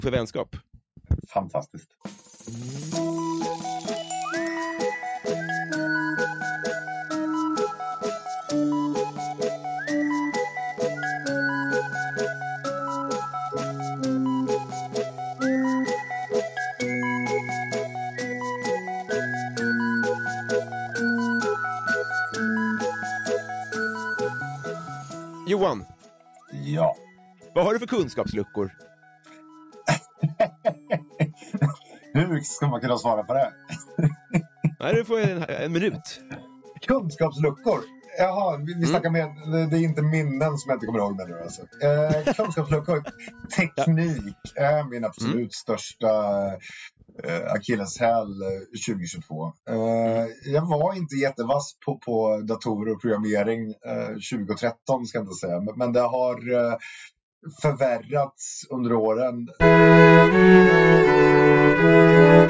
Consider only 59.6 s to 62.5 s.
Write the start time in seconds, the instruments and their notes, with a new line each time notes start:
59.60 cello E3, horn E4, violin G#4, trumpet B4
60.30 cello F#3, horn F#4, violin A4, trumpet C#5
60.68 cello E3
61.05 cello D3, trumpet B4
61.76 cello E3, horn E4, violin G#4
62.13 horn D4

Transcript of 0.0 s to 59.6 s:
för vänskap. Fantastiskt. Johan. Ja. Vad har du för kunskapsluckor? Hur ska man kunna svara på det? Nej, du får en, en minut. Kunskapsluckor? Jaha, vi, vi mm. snackar med... Det är inte minnen som jag inte kommer ihåg nu. Alltså. Eh, kunskapsluckor. Teknik är min absolut mm. största eh, akilleshäl 2022. Eh, mm. Jag var inte jättevass på, på datorer och programmering eh, 2013 ska jag inte säga. Men, men det har eh, förvärrats under åren